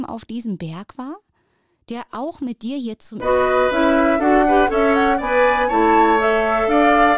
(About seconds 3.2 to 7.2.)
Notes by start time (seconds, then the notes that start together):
3.20 B3 F#4 B4 D#5
3.70 C#4 E4 E5
4.19 D4 F#4 A4 F#5
4.48 G4 B4
4.67 C#4 A4 C#5 E5
4.94 F#5
5.17 B3 B4 D5 G#5
5.67 A3 E4 C#5 A5
6.18 A4 E5
6.67 D4 D5 F5